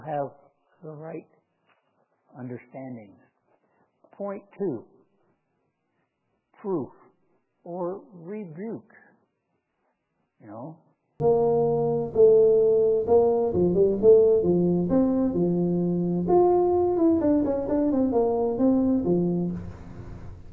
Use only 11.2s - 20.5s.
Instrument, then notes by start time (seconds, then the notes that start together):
tuba
11.20 A#3
12.13 A3
13.07 A#3
13.53 F3
13.74 G3
14.01 A3
14.42 F3
14.89 C4
15.33 F3
16.28 F4
16.97 E4
17.20 D4
17.44 C#4
17.68 D4
17.91 C4
18.12 A#3
18.58 C4
19.04 F3